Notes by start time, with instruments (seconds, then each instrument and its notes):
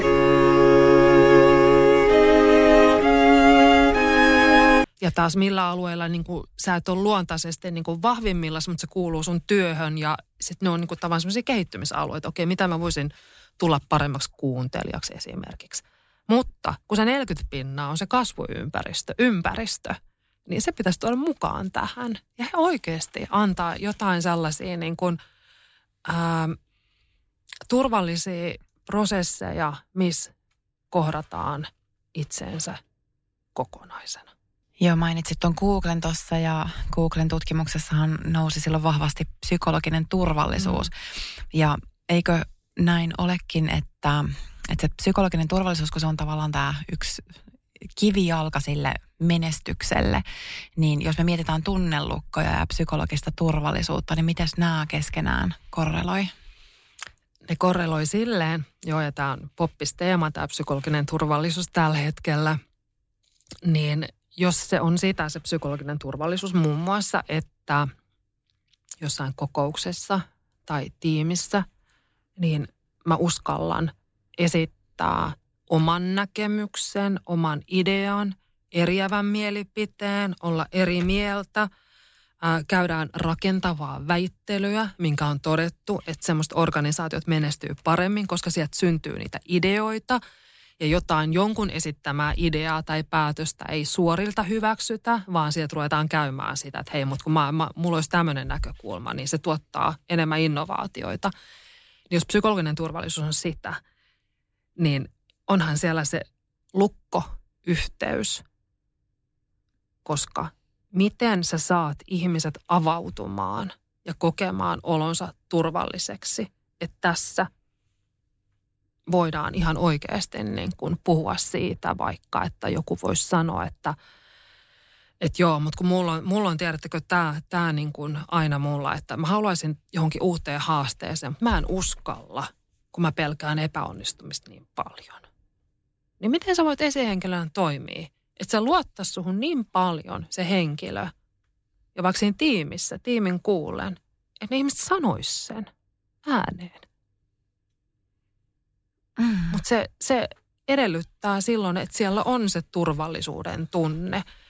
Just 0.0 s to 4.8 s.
0.00 cello C#3, viola F4, violin G#4 C#5
2.07 cello C4, viola D#4, violin D#5
3.00 viola C#4, cello C#4, violin F5
3.93 cello C4, viola D#4, violin G#5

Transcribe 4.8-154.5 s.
Ja taas millä alueella niin kuin, sä et ole luontaisesti niin kuin vahvimmillaan, mutta se kuuluu sun työhön ja sitten ne on niin kuin, tavallaan sellaisia kehittymisalueita. Okei, mitä mä voisin tulla paremmaksi kuuntelijaksi esimerkiksi. Mutta kun se 40 pinnaa on se kasvuympäristö, ympäristö, niin se pitäisi tuoda mukaan tähän. Ja he oikeasti antaa jotain sellaisia niin kuin, ää, turvallisia prosesseja, missä kohdataan itsensä kokonaisena. Joo, mainitsit tuon Googlen tuossa ja Googlen tutkimuksessahan nousi silloin vahvasti psykologinen turvallisuus. Mm. Ja eikö näin olekin, että, että se psykologinen turvallisuus, kun se on tavallaan tämä yksi kivijalka sille menestykselle, niin jos me mietitään tunnelukkoja ja psykologista turvallisuutta, niin miten nämä keskenään korreloi? ne korreloi silleen, joo, ja tämä on poppis teema, tämä psykologinen turvallisuus tällä hetkellä, niin jos se on sitä se psykologinen turvallisuus muun muassa, että jossain kokouksessa tai tiimissä, niin mä uskallan esittää oman näkemyksen, oman idean, eriävän mielipiteen, olla eri mieltä– ää, käydään rakentavaa väittelyä, minkä on todettu, että semmoista organisaatiot menestyy paremmin, koska sieltä syntyy niitä ideoita ja jotain jonkun esittämää ideaa tai päätöstä ei suorilta hyväksytä, vaan sieltä ruvetaan käymään sitä, että hei, mutta kun mä, mä, mulla olisi tämmöinen näkökulma, niin se tuottaa enemmän innovaatioita. Niin jos psykologinen turvallisuus on sitä, niin onhan siellä se lukkoyhteys, koska miten sä saat ihmiset avautumaan ja kokemaan olonsa turvalliseksi, että tässä voidaan ihan oikeasti niin kuin puhua siitä vaikka, että joku voisi sanoa, että että joo, mutta kun mulla on, mulla on tiedättekö, tämä, tämä niin kuin aina mulla, että mä haluaisin johonkin uuteen haasteeseen, mutta mä en uskalla, kun mä pelkään epäonnistumista niin paljon. Niin miten sä voit esihenkilön toimia, että se luottaa suhun niin paljon se henkilö, ja vaikka siinä tiimissä, tiimin kuulen, että ne ihmiset sanois sen ääneen. Mm. Mutta se, se edellyttää silloin, että siellä on se turvallisuuden tunne.